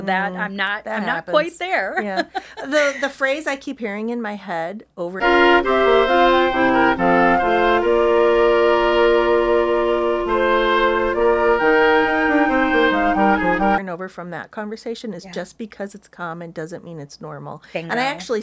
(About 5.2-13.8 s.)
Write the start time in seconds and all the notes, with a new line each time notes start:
5.20 C#4 F4 A#4 F5
5.63 C4 G4 C5 E5
5.84 A#3
6.06 C4 F4 F5
6.30 G5
6.51 C3 E4
6.73 A#4
6.95 F3 C4 A4 F5
7.38 A3 F4 C5
7.81 A#3 A#4 D5
10.25 A3 C5
11.14 A#3 A#4 D5
11.58 D#3 D#4 G5
12.04 D#4
12.28 D4
12.48 C4 C5
12.72 A#3
12.90 G#3 F5
13.14 G3 A#4 G5
13.35 F3 G#4 G#5
13.58 G3 A#4 G5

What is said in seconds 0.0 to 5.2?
mm, that I'm not that I'm happens. not quite there. yeah. The the phrase I keep hearing in my head over